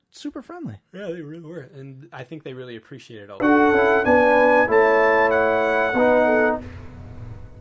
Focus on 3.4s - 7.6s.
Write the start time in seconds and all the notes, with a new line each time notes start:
3.40 D4 F#4 A4 F#5
3.72 C#4 E4
4.04 B3 D4 B4 G#5
4.67 A3 E4 C#5 A5
5.30 F#5
5.93 B3 D#4 B4
6.25 A4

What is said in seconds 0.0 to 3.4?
super friendly. yeah, they really were, and I think they really appreciated all